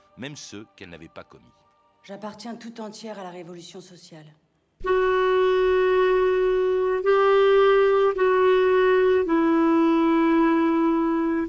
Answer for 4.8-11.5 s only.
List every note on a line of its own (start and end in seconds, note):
4.84 7.03 F#4
7.03 8.14 G4
8.15 9.25 F#4
9.25 11.47 E4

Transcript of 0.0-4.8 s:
même ceux qu'elle n'avait pas commis. J'appartiens tout entière à la révolution sociale.